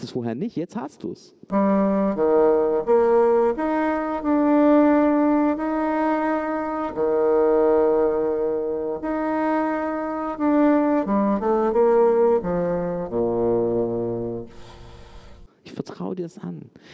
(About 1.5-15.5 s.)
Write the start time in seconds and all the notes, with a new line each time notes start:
1.50 G3
2.15 D#3
2.85 A#3
3.56 D#4
4.22 D4
5.57 D#4
6.94 D#3
9.01 D#4
10.38 D4
11.05 G3
11.39 A3
11.72 A#3
12.42 F3
13.09 A#2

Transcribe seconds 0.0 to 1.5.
es vorher nicht, jetzt hast du es.